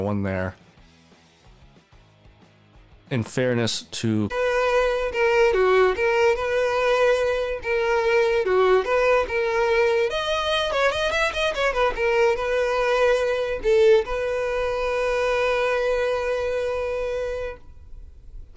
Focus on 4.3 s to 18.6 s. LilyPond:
\new Staff \with { instrumentName = "violin" } { \time 4/4 \tempo 4 = 145 b'2 ais'4 fis'4 | ais'4 b'2. | ais'2 fis'4 b'4 | ais'2 dis''4. cis''8 |
dis''8 e''8 dis''8 cis''8 b'8 ais'4 b'8~ | b'2~ b'8 a'4 b'8~ | b'1~ | b'1 | }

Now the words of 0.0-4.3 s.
one there. In fairness to